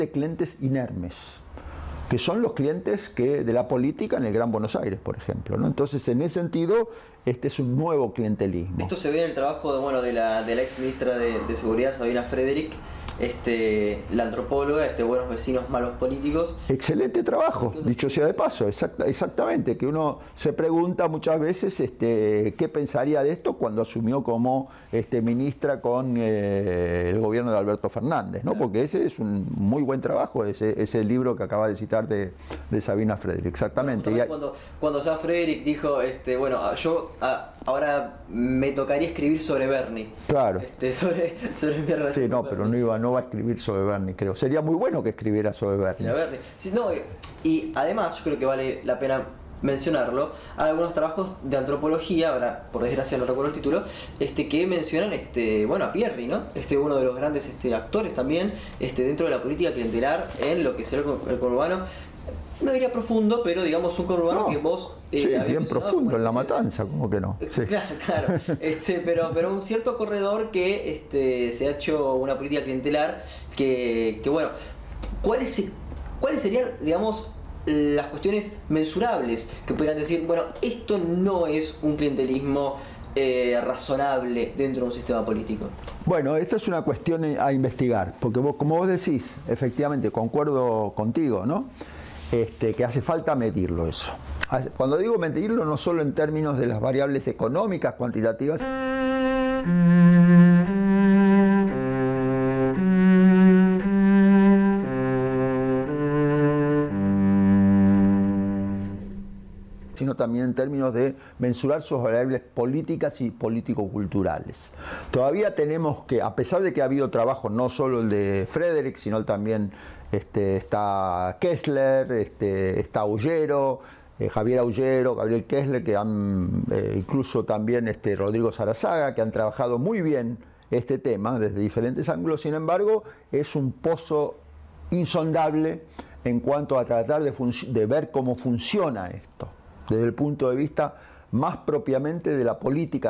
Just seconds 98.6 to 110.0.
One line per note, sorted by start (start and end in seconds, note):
98.60 99.63 C4
99.64 100.65 F3
100.65 101.68 G3
101.70 102.74 C3
102.76 103.79 F#3
103.81 104.83 G3
104.83 105.86 C3
105.86 106.89 D3
106.89 108.96 G2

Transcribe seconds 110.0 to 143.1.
sino también en términos de mensurar sus variables políticas y político-culturales. Todavía tenemos que, a pesar de que ha habido trabajo, no solo el de Frederick, sino también este, está Kessler, este, está Aullero, eh, Javier Aullero, Gabriel Kessler, que han, eh, incluso también este, Rodrigo Sarazaga, que han trabajado muy bien este tema desde diferentes ángulos, sin embargo, es un pozo insondable en cuanto a tratar de, ver cómo funciona esto, desde el punto de vista más propiamente de la política